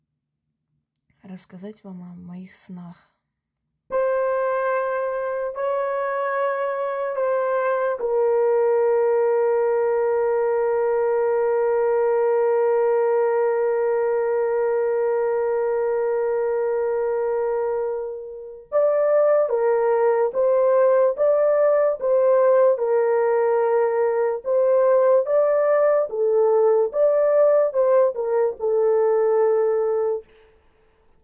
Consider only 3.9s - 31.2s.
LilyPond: \new Staff \with { instrumentName = "horn" } { \time 4/4 \tempo 4 = 73 c''2 cis''2 | c''4 ais'2.~ | ais'1~ | ais'1~ |
ais'2 d''4 ais'4 | c''4 d''4 c''4 ais'4~ | ais'4 c''4 d''4 a'4 | d''4 c''8 ais'8 a'2 | }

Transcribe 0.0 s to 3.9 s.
рассказать вам о моих снах,